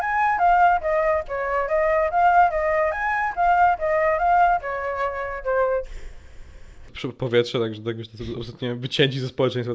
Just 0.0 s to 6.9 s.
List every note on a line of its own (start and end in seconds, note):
0.00 0.38 G#5
0.38 0.80 F5
0.80 1.22 D#5
1.28 1.68 C#5
1.68 2.10 D#5
2.10 2.50 F5
2.50 2.91 D#5
2.91 3.33 G#5
3.35 3.77 F5
3.78 4.18 D#5
4.18 4.60 F5
4.61 5.44 C#5
5.44 5.86 C5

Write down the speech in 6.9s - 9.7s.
prostu w powietrze, tak, że tak wiesz, ostatnio wycięci ze społeczeństwa,